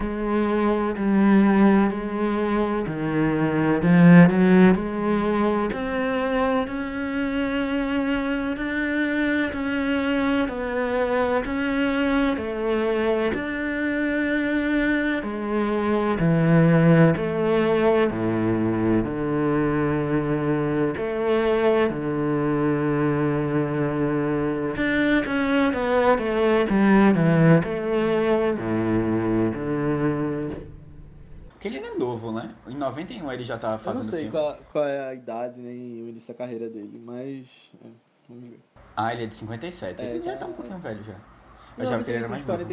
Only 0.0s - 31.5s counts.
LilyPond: \new Staff \with { instrumentName = "cello" } { \time 4/4 \tempo 4 = 63 gis4 g4 gis4 dis4 | f8 fis8 gis4 c'4 cis'4~ | cis'4 d'4 cis'4 b4 | cis'4 a4 d'2 |
gis4 e4 a4 a,4 | d2 a4 d4~ | d2 d'8 cis'8 b8 a8 | g8 e8 a4 a,4 d4 | }